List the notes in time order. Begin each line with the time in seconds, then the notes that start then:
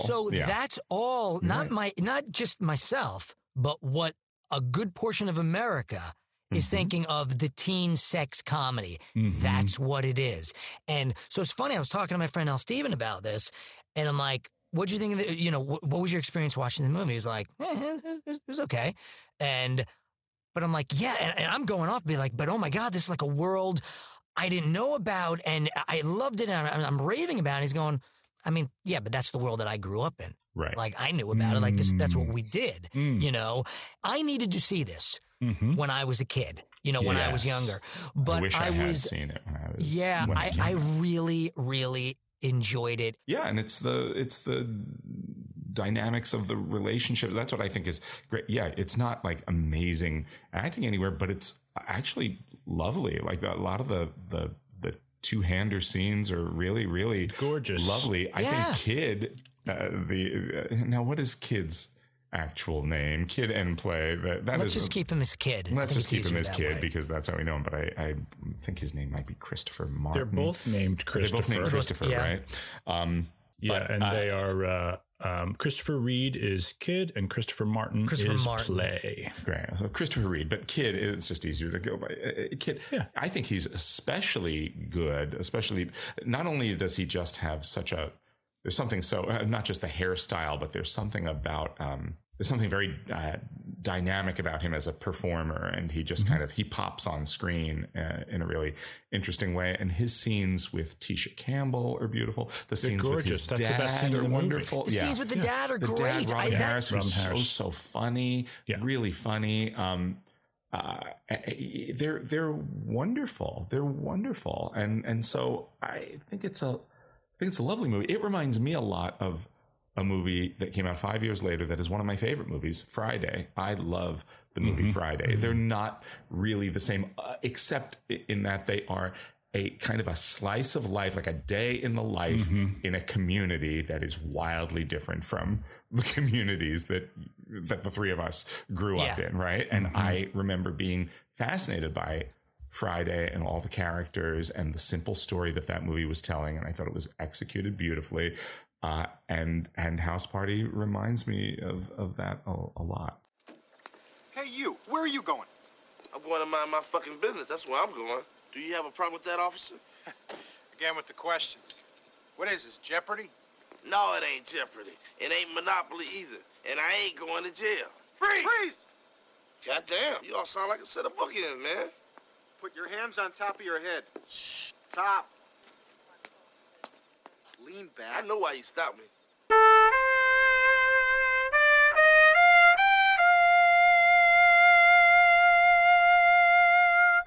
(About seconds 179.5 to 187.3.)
179.50 A4
179.91 C5
181.52 D5
181.95 D#5
182.34 F5
182.77 G5
183.17 F5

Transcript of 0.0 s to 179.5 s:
So Yeah. that's all, not right. my, not just myself, but what a good portion of America is Mm-hmm. thinking of the teen sex comedy. Mhm. That's what it is. And so it's funny. I was talking to my friend Al Steven about this, and I'm like, "What do you think of the? You know, what, what was your experience watching the movie?" He's like, eh, it, it was okay, and but I'm like, yeah, and, and I'm going off, be like, but oh my god, this is like a world I didn't know about, and I loved it, and I'm, I'm raving about it. He's going, I mean, yeah, but that's the world that I grew up in. Right. Like I knew about it. Like this, that's what we did. Mm. You know, I needed to see this Mhm. when I was a kid. You know, when I was younger. But I wish I, had was, seen it when I was. yeah, when I, was I really, really enjoyed it. Yeah, and it's the it's the dynamics of the relationship. That's what I think is great. Yeah, it's not like amazing acting anywhere, but it's actually lovely. Like a lot of the the the two hander scenes are really really Gorgeous. lovely. I think Kid uh, the uh, now what is Kid's actual name? Kid and play that that Let's is just a- keep him as kid. Let's just keep him as kid way. because that's how we know him. But I, I think his name might be Christopher Martin. They're both named Christopher. They're both Christopher. named Christopher, Yeah. right? Um, Yeah, but, and uh, they are uh, um, Christopher Reid is Kid and Christopher Martin Christopher is Martin. Play. Great. So Christopher Reid, but Kid, it's just easier to go by. Uh, uh, Kid, Yeah. I think he's especially good, especially not only does he just have such a, there's something so, uh, not just the hairstyle, but there's something about, um, there's something very uh, dynamic about him as a performer. And he just kind of, he pops on screen uh, in a really interesting way. And his scenes with Tisha Campbell are beautiful. The scenes with his That's the dad best scene are wonderful. The scenes with the dad are the great. Dad, Robin I- that- Harris was so, so funny, Yeah. really funny. Um, uh, they're they're wonderful. They're wonderful, and and so I think it's a I think it's a lovely movie. It reminds me a lot of a movie that came out five years later that is one of my favorite movies, Friday. I love the movie mm-hmm. Friday. Mm-hmm. They're not really the same, uh, except in that they are a kind of a slice of life, like a day in the life mm-hmm. in a community that is wildly different from the communities that that the three of us grew up in, right? And I remember being fascinated by Friday and all the characters and the simple story that that movie was telling, and I thought it was executed beautifully. Uh, and and House Party reminds me of of that a, a lot. Hey, you, where are you going? I'm going to mind my fucking business. That's where I'm going. Do you have a problem with that, officer? Again with the questions. What is this, Jeopardy? No, it ain't Jeopardy. It ain't Monopoly either. And I ain't going to jail. Freeze! Freeze! Goddamn, you all sound like a set of bookends, man. Put your hands on top of your head. Shh. Top. Lean I know why you stopped me.